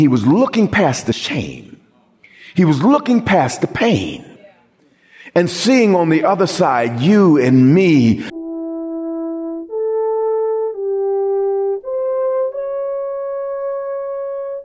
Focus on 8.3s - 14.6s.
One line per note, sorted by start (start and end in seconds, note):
8.30 9.69 E4
9.69 10.74 A4
10.74 11.79 G4
11.83 12.52 C5
12.52 14.64 C#5